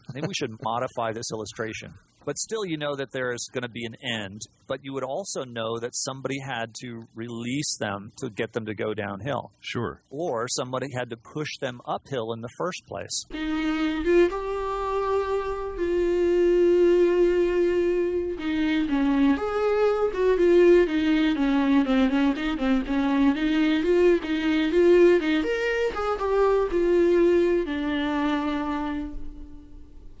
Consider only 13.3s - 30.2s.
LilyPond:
\new Staff \with { instrumentName = "viola" } { \time 4/4 \tempo 4 = 121 dis'4. f'8 g'2~ | g'4 f'2.~ | f'2~ f'16 dis'4 cis'8.~ | cis'16 gis'4. fis'8 f'4 dis'8.~ |
dis'16 cis'4 c'8 cis'8 dis'8 c'8 cis'8.~ | cis'16 dis'4 f'8. dis'4 f'4 | dis'8 ais'4 gis'8 g'4 f'4~ | f'4 d'2. | }